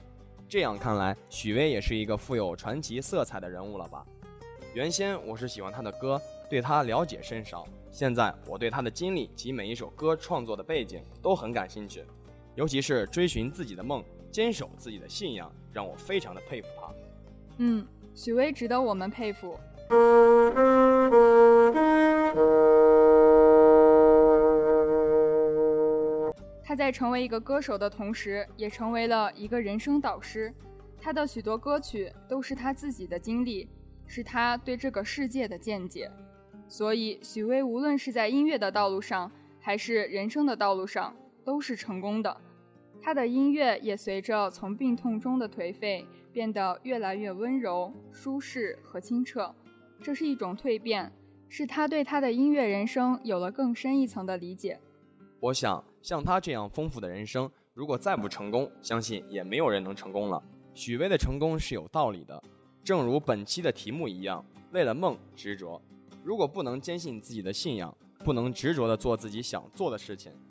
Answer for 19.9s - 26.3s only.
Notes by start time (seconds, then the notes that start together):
19.90 A#3
20.55 C4
21.10 A#3
21.73 D#4
22.34 D#3